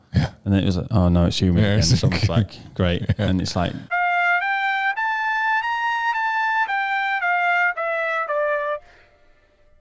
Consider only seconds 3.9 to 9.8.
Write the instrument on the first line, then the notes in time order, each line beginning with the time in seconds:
trumpet
3.90 F5
4.41 G5
4.95 A5
5.62 A#5
6.14 A5
6.68 G5
7.20 F5
7.75 E5
8.27 D5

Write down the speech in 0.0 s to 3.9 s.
Yeah. And then it was like, oh no, it's humid Yeah, again. it's- Summer's like great, and it's like